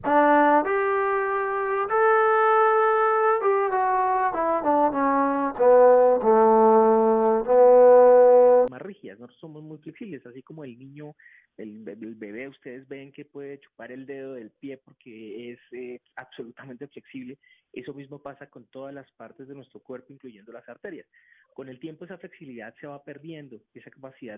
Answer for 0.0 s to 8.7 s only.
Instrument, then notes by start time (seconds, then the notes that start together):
trombone
0.04 D4
0.65 G4
1.89 A4
3.41 G4
3.71 F#4
4.33 E4
4.63 D4
4.91 C#4
5.58 B3
6.22 A3
7.44 B3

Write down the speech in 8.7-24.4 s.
más rígidas, nosotros somos muy flexibles, así como el niño, el, bebé, ustedes ven que puede chupar el dedo del pie porque es eh, absolutamente flexible, eso mismo pasa con todas las partes de nuestro cuerpo, incluyendo las arterias. Con el tiempo esa flexibilidad se va perdiendo, esa capacidad